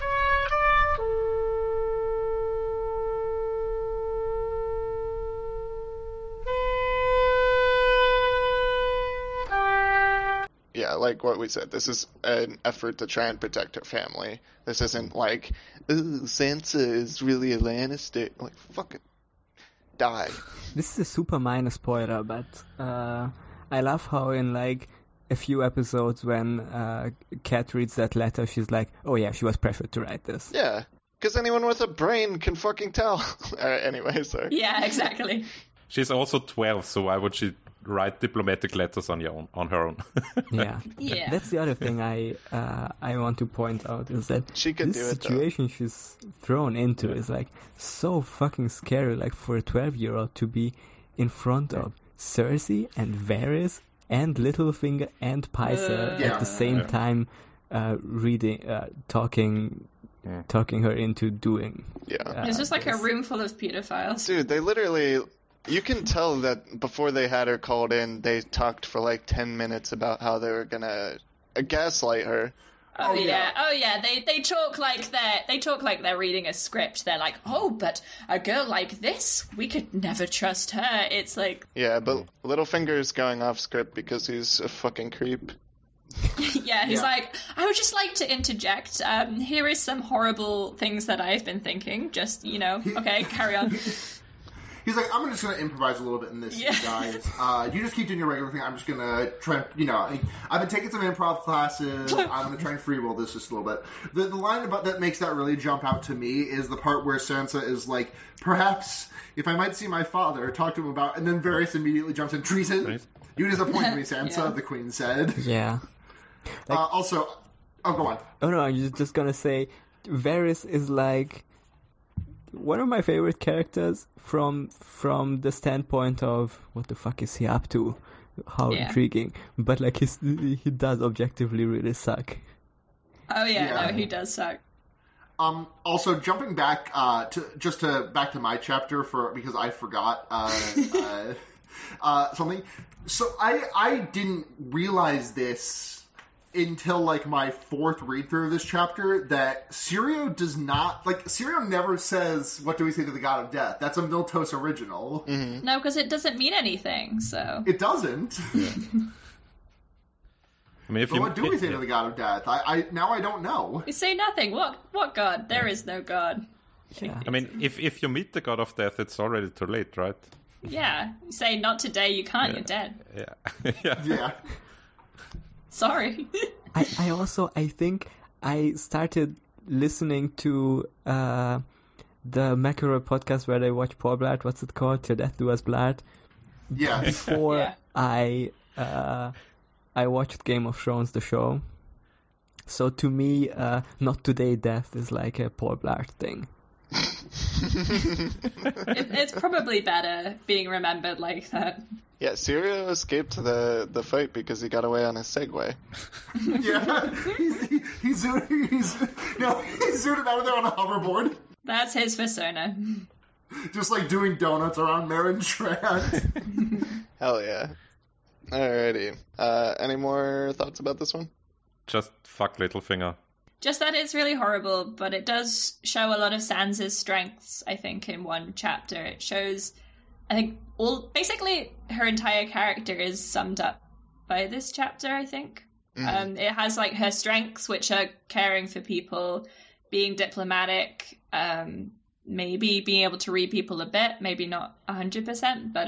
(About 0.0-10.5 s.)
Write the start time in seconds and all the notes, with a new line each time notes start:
0.00 C#5
0.49 D5
0.98 A4
6.46 B4
9.49 G4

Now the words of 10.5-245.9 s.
yeah, like what we said. This is an effort to try and protect her family. This isn't like, ooh, Sansa is really a Lannister. Like, fucking die. This is a super minor spoiler, but uh, I love how in like a few episodes when uh, Cat reads that letter, she's like, "Oh yeah, she was pressured to write this." Yeah, because anyone with a brain can fucking tell. uh, anyway, sorry. Yeah, exactly. She's also 12, so why would she write diplomatic letters on, your own, on her own? yeah. Yeah. That's the other thing I uh, I want to point out is that She could this do it, though. situation she's thrown into is like so fucking scary. Like for a twelve year old to be in front of Cersei and Varys and Littlefinger and Pycelle Uh, at Yeah. the same Yeah. time, uh, reading, uh, talking, Yeah. talking her into doing. Yeah. uh, It's just like a room full of pedophiles. Dude, they literally. You can tell that before they had her called in, they talked for like 10 minutes about how they were gonna uh, gaslight her. Oh, Oh, yeah. yeah. oh yeah. They they talk like they're they talk like they're reading a script. They're like, oh, but a girl like this, we could never trust her. It's like, Yeah, but Littlefinger's going off script because he's a fucking creep. yeah. He's Yeah. like, I would just like to interject. Um, here is some horrible things that I've been thinking. Just you know, okay, carry on. He's like, I'm just going to improvise a little bit in this, Yeah. guys. Uh, you just keep doing your regular thing. I'm just going to try, you know, I, I've been taking some improv classes. I'm going to try and freeroll this just a little bit. The, the line about that makes that really jump out to me is the part where Sansa is like, perhaps if I might see my father, talk to him about, and then Varys immediately jumps in treason. Treason. You disappoint me, Sansa. Yeah. The Queen said. Yeah. Uh, also, oh, go on. Oh no, I'm just- just gonna say, Varys is like one of my favorite characters from from the standpoint of what the fuck is he up to? How Yeah. intriguing! But like he's, he does objectively really suck. Oh yeah, Yeah. no, he does suck. Um, also, jumping back uh, to just to back to my chapter for because I forgot uh, uh, uh, something. So I I didn't realize this until like my fourth read through of this chapter that Syrio does not like Syrio never says what do we say to the god of death. That's a Miltos original. Mm-hmm. No, because it doesn't mean anything. So It doesn't. I mean, if But you, what do we say to the god of death? I, I now I don't know. we say nothing. What? What God? There is no God. Yeah. I mean, if if you meet the god of death, it's already too late, right? Yeah, you say not today. You can't. You're dead. Yeah, yeah. Yeah. Sorry. I, I also I think I started listening to uh, the McElroy podcast where they watch Paul Blart. What's it called? Till Death Do Us Blart. Yeah. Before Yeah. I uh, I watched Game of Thrones, the show. So to me, uh, not today death is like a Paul Blart thing. It, it's probably better being remembered like that. Yeah, Syrio escaped the, the fight because he got away on his Segway. Yeah. he's, he, he's, zooted- he's, no, he's zooted out of there on a hoverboard. That's his persona. Just like doing donuts around Meryn Trant. Hell yeah. Alrighty. Uh, any more thoughts about this one? Just fuck Littlefinger. Just that it's really horrible, but it does show a lot of Sansa's strengths, I think, in one chapter. It shows, I think, all basically her entire character is summed up by this chapter, I think. Um, it has like her strengths, which are caring for people, being diplomatic, um, maybe being able to read people a bit, maybe not 100%, but